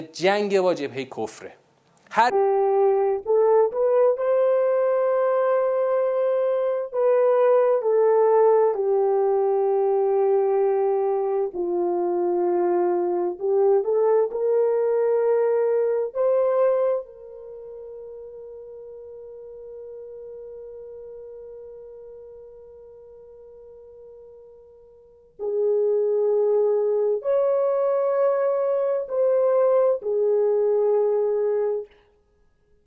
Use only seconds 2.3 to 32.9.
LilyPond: \new Staff \with { instrumentName = "horn" } { \time 4/4 \tempo 4 = 65 g'4 a'8 b'8 c''2~ | c''4 b'4 a'4 g'4~ | g'2 f'2 | g'8 a'8 ais'2 c''4 |
ais'1~ | ais'1~ | ais'4 gis'2 cis''4~ | cis''4 c''4 gis'2 | }